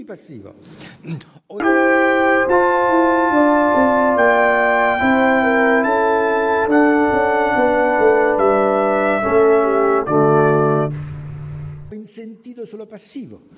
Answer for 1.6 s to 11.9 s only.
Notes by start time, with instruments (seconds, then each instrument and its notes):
1.60 tuba E4, trombone G4, horn C5, trumpet G5
2.48 tuba F4, trombone F4, trumpet A5
2.88 tuba E4
3.30 tuba D4, horn D5
3.74 tuba C4
4.15 tuba A#3, trumpet G5
4.99 tuba C4, trombone E4, horn C5
5.42 horn A#4
5.83 tuba C#4, horn A4, trumpet A5
6.66 tuba D4, trombone D4, trumpet F#5
7.12 tuba C#4
7.55 tuba B3, horn B4
7.98 tuba A3
8.37 tuba G3, trumpet E5
9.21 tuba A3, trombone C#4, horn A4
9.62 horn G4
10.05 tuba D3, trombone A3, horn F#4, trumpet D5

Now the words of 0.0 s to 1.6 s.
pasivo, o